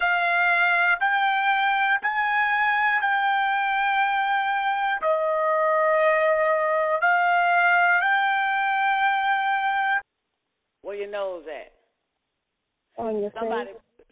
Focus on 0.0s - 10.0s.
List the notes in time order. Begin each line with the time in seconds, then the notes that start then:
0.00 F5
1.00 G5
2.02 G#5
3.00 G5
5.01 D#5
7.01 F5
8.00 G5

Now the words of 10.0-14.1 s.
Where your nose at? On your somebody, face.